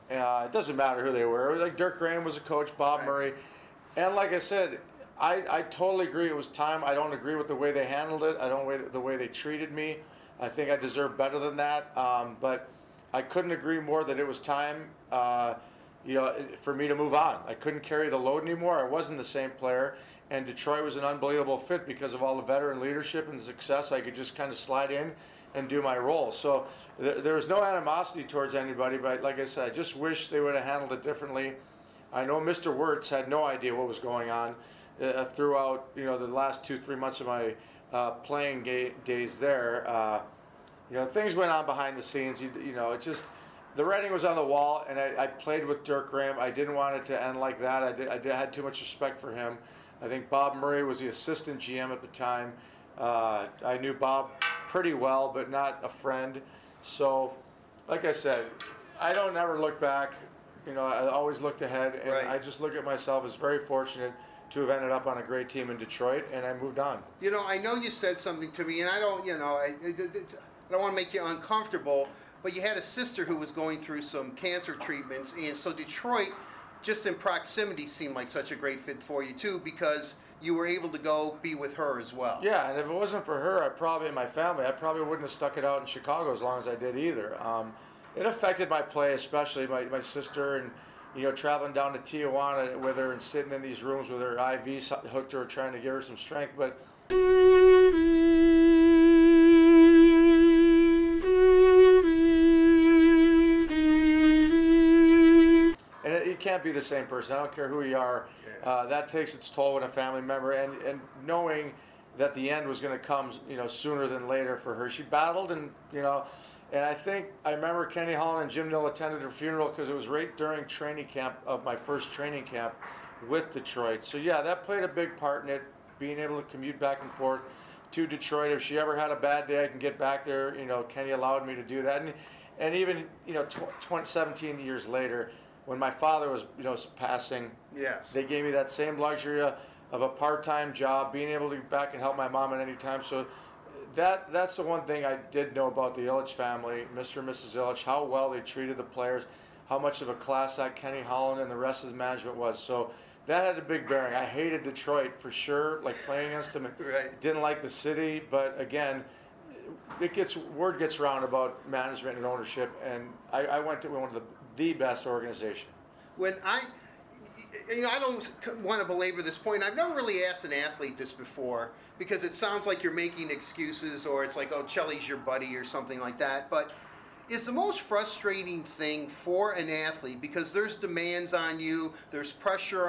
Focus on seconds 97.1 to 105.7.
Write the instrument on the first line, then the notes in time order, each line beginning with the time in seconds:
viola
97.10 F#4
97.92 E4
101.23 F#4
102.03 E4
103.69 D#4
104.50 E4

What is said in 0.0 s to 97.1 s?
Uh, it doesn't matter who they were. Like Dirk Graham was a coach, Bob Right. Murray, and like I said, I, I totally agree. It was time. I don't agree with the way they handled it. I don't the way they treated me. I think I deserve better than that. Um, but I couldn't agree more that it was time. Uh, you know, for me to move on. I couldn't carry the load anymore. I wasn't the same player, and Detroit was an unbelievable fit because of all the veteran leadership and success. I could just kind of slide in and do my role. So there, there was no animosity towards anybody, but like I said, I just wish they would have handled it differently. I know Mr. Wirtz had no idea what was going on uh, throughout, you know, the last two, three months of my uh, playing ga- days there. You know, things went on behind the scenes. You, you know, it just the writing was on the wall, and I, I played with Dirk Graham. I didn't want it to end like that. I, did, I did, had too much respect for him. I think Bob Murray was the assistant GM at the time. Uh, I knew Bob pretty well, but not a friend. So, like I said, I don't ever look back. You know, I always looked ahead, and Right. I just look at myself as very fortunate to have ended up on a great team in Detroit, and I moved on. You know, I know you said something to me, and I don't, you know, I, I don't want to make you uncomfortable, but you had a sister who was going through some cancer treatments, and so Detroit, just in proximity, seemed like such a great fit for you too, because you were able to go be with her as well. Yeah, and if it wasn't for her, I probably and my family, I probably wouldn't have stuck it out in Chicago as long as I did either. Um, it affected my play, especially my, my sister and you know traveling down to Tijuana with her and sitting in these rooms with her IVs hooked to her, trying to give her some strength. But